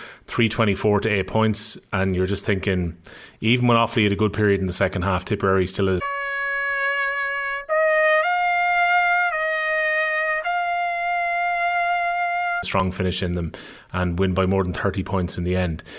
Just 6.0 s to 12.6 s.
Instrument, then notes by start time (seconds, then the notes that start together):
trumpet
6.00 C#5
7.68 D#5
8.22 F5
9.31 D#5
10.43 F5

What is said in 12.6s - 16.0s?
strong finish in them and win by more than 30 points in the end.